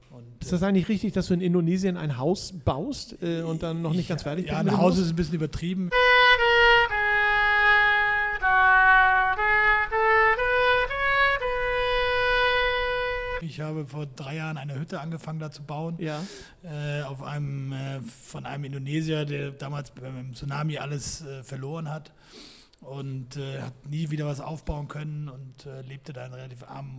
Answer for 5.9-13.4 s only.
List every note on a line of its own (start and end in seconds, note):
5.91 6.37 B4
6.37 6.87 A#4
6.89 8.39 G#4
8.41 9.37 F#4
9.37 9.87 G#4
9.91 10.37 A4
10.37 10.87 B4
10.89 11.39 C#5
11.40 13.40 B4